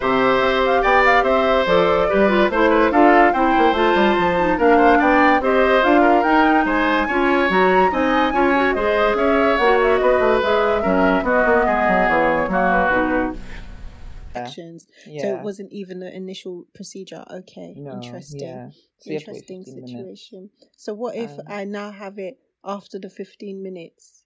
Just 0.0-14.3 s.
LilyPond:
<<
  \new Staff \with { instrumentName = "flute" } { \time 4/4 \tempo 4 = 144 e''4. f''8 g''8 f''8 e''4 | d''2 c''4 f''4 | g''4 a''2 f''4 | g''4 dis''4 f''4 g''4 |
gis''2 ais''4 gis''4~ | gis''4 dis''4 e''4 fis''8 e''8 | dis''4 e''2 dis''4~ | dis''4 cis''4. b'4. | }
  \new Staff \with { instrumentName = "oboe" } { \time 4/4 c''2 d''4 c''4~ | c''4 b'4 c''8 b'8 a'4 | c''2. ais'8 c''8 | d''4 c''4. ais'4. |
c''4 cis''2 dis''4 | cis''4 c''4 cis''2 | b'2 ais'4 fis'4 | gis'2 fis'2 | }
  \new Staff \with { instrumentName = "clarinet" } { \time 4/4 g'1 | a'4 g'8 f'8 e'4 f'4 | e'4 f'4. dis'8 d'4~ | d'4 g'4 f'4 dis'4~ |
dis'4 f'4 fis'4 dis'4 | f'8 fis'8 gis'2 fis'4~ | fis'4 gis'4 cis'4 b4~ | b2 ais4 dis'4 | }
  \new Staff \with { instrumentName = "bassoon" } { \time 4/4 c4 c'4 b4 c'4 | f4 g4 a4 d'4 | c'8 ais8 a8 g8 f4 ais4 | b4 c'4 d'4 dis'4 |
gis4 cis'4 fis4 c'4 | cis'4 gis4 cis'4 ais4 | b8 a8 gis4 fis4 b8 ais8 | gis8 fis8 e4 fis4 b,4 | }
>>